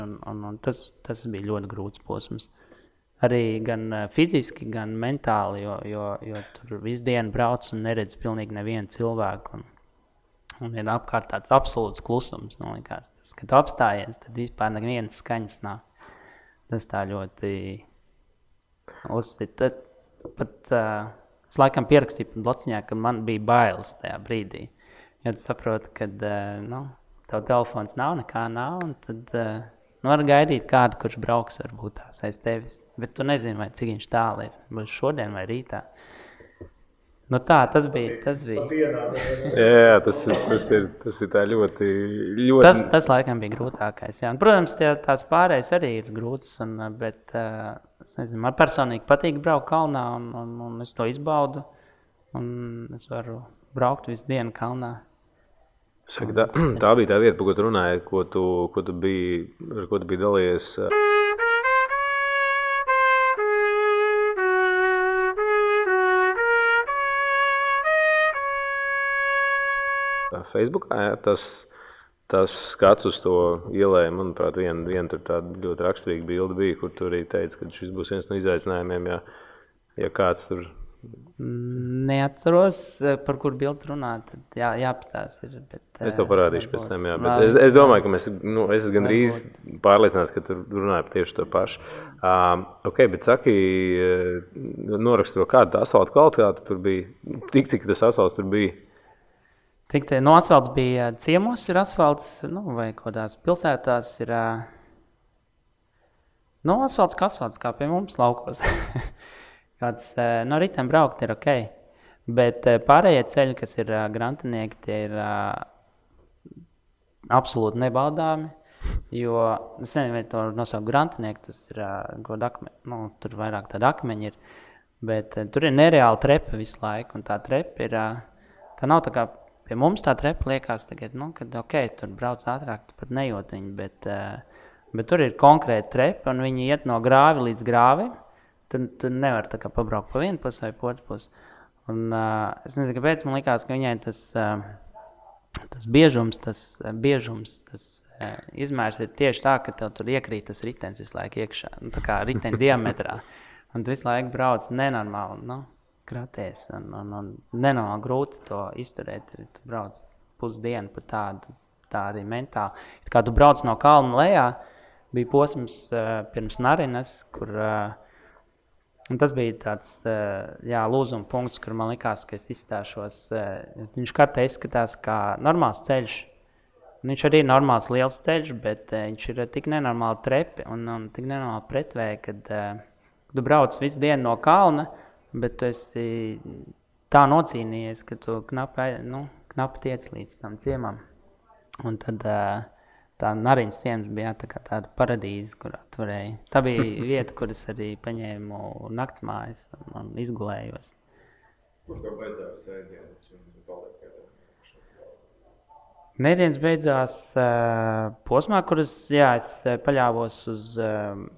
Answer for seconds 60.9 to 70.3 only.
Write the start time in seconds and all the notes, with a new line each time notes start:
60.90 G#4
61.38 A#4
61.63 C5
61.89 C#5
62.87 C5
63.37 G#4
64.36 F#4
65.36 G#4
65.86 F#4
66.35 A#4
66.86 C#5
67.83 D#5
68.33 C#5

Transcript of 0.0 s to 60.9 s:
Un, un, un tas, tas bija ļoti grūts posms arī gan fiziski, gan mentāli, jo, jo, jo tur visu dienu brauc un neredz pilnīgi nevienu cilvēku. Un, un ir apkārt tāds absolūts klusums. Nu, likās, tas, kad apstājies, tad vispār nevienas skaņas nav. Tas tā ļoti uzsita. Pat uh, es laikam pierakstīju blociņā, ka man bija bailes tajā brīdī. Jo tu saproti, ka uh, nu, tev telefons nav, nekā nav, tad uh, Nu, var gaidīt kādu, kurš brauks varbūt tās aiz tevis. Bet tu nezini, vai cik viņš tālu ir. Būs šodien vai rītā. Nu tā, tas bija. Tas, bija. jā, tas, tas ir, tas ir ļoti, ļoti. Tas, tas laikam bija grūtākais. Jā. Un, protams, tie, tās pārējais arī ir grūtas. Un, bet es nezinu, man personīgi patīk braukt kalnā, un, un, un es to izbaudu. Un es varu braukt visu dienu kalnā. Saka, tā, tā bija tā vieta, par ko tu runāji, ko tu, ko tu biji, ar ko tu biji dalījies